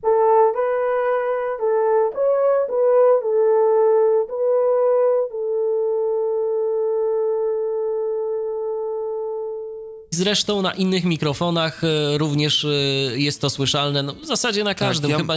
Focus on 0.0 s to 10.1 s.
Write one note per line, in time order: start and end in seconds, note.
0.03 0.54 A4
0.54 1.59 B4
1.59 2.12 A4
2.14 2.67 C#5
2.68 3.21 B4
3.21 4.27 A4
4.29 5.30 B4
5.30 10.08 A4